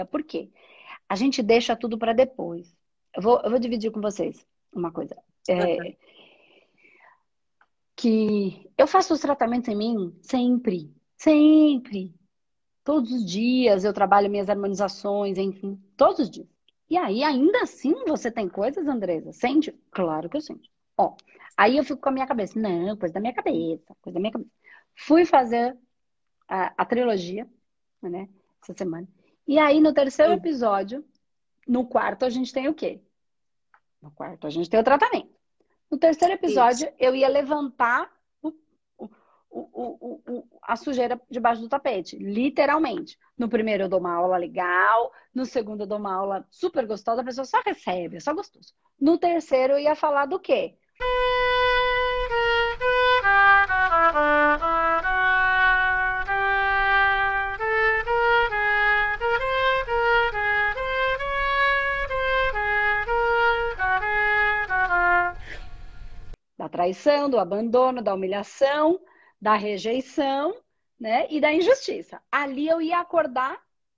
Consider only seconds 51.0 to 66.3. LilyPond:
\new Staff \with { instrumentName = "oboe" } { \time 4/4 \tempo 4 = 134 b'2. ais'4 | b'4 g'4 fis'8 e'8 d'4 | e'4 fis'2~ fis'8. g'16~ | g'2~ g'8. a'4 ais'16~ |
ais'8. gis'4. ais'8 c''4 ais'16~ | ais'8. gis'4 c''4 cis''4~ cis''16~ | cis''8. c''4 gis'4~ gis'16 ais'4~ | ais'8 fis'8 gis'4. fis'8 f'4 | }